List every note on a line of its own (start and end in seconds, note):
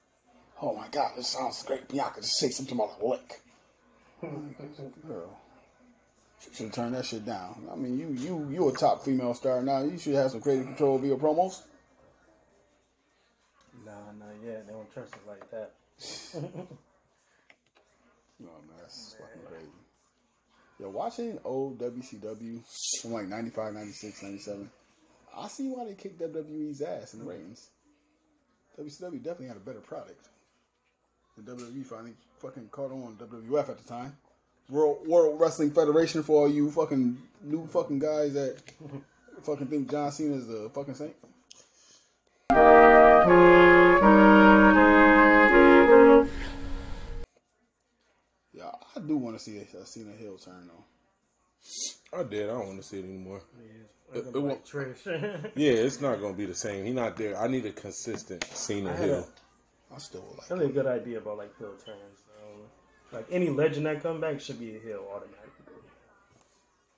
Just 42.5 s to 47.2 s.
42.50 43.23 D#3
42.50 43.26 A#3
42.50 43.24 G4
42.50 43.27 D#5
43.23 43.97 F3
43.23 44.00 F4
43.23 44.01 G#4
43.23 44.75 C#5
44.00 44.74 G3
44.00 45.48 D#4
44.00 44.74 A#4
44.74 45.48 G#3
44.74 46.22 G#4
44.74 45.49 C5
45.48 45.85 C#4
45.48 45.85 F4
45.48 45.89 A#4
45.85 46.22 A#3
45.85 46.24 C#4
45.85 46.05 C5
46.05 46.24 C#5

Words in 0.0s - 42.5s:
Oh my god, this sounds great. Bianca just say something about a lick. Girl, she should turn that shit down. I mean, you you you a top female star now. You should have some creative control over your promos. Nah, not yet. They don't trust us like that. No man, that's fucking crazy. Yo, watching old WCW from like 95, 96, 97, I see why they kicked WWE's ass in the ratings. WCW definitely had a better product. The WWE finally fucking caught on WWF at the time. World World Wrestling Federation for all you fucking new fucking guys that fucking think John Cena is a fucking saint.